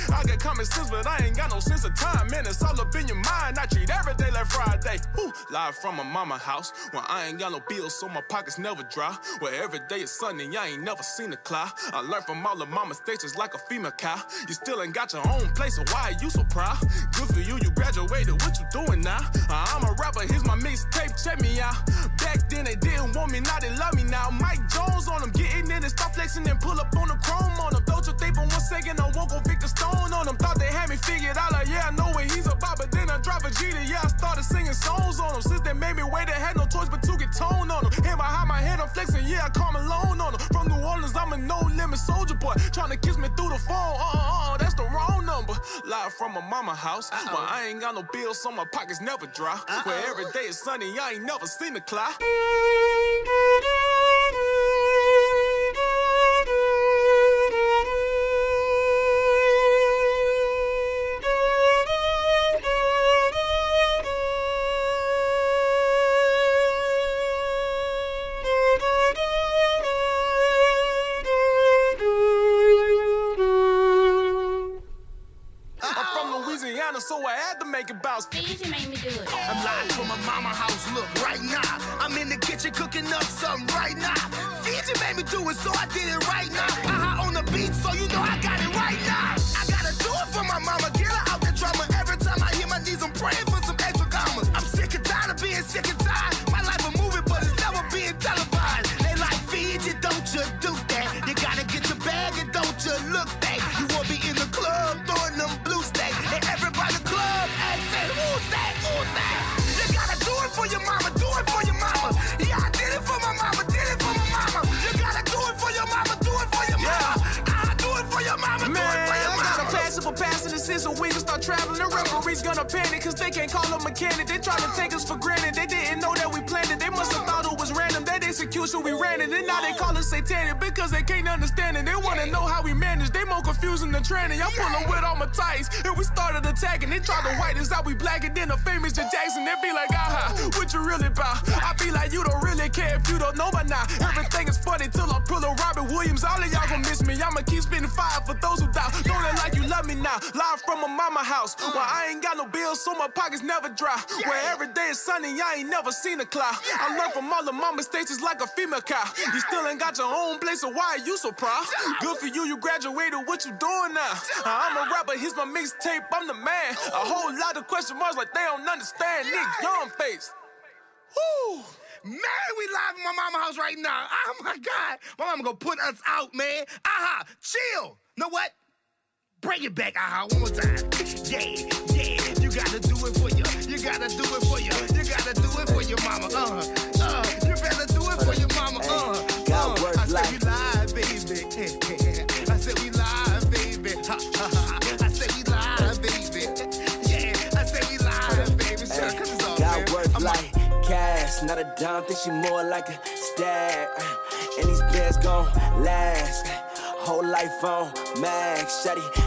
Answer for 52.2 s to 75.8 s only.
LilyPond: \new Staff \with { instrumentName = "violin" } { \time 4/4 \tempo 4 = 85 ais'4. b'8 cis''4 b'4~ | b'4 cis''4 b'4. ais'8 | b'1~ | b'8. cis''4 dis''4 cis''4 dis''16~ |
dis''8. cis''2.~ cis''16~ | cis''2. c''8 cis''8 | dis''4 cis''2 c''4 | gis'2 fis'2 | }